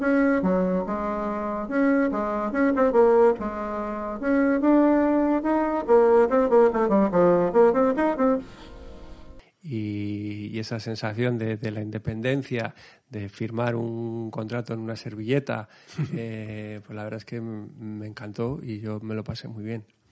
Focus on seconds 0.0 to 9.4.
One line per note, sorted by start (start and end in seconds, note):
0.00 0.42 C#4
0.42 0.84 F#3
0.86 1.68 G#3
1.68 2.10 C#4
2.11 2.51 G#3
2.51 2.72 C#4
2.76 2.92 C4
2.92 3.34 A#3
3.39 4.20 G#3
4.20 4.61 C#4
4.61 5.42 D4
5.42 5.84 D#4
5.87 6.29 A#3
6.29 6.49 C4
6.49 6.70 A#3
6.73 6.88 A3
6.88 7.09 G3
7.11 7.52 F3
7.52 7.73 A#3
7.73 7.94 C4
7.96 8.17 D#4
8.17 8.38 C4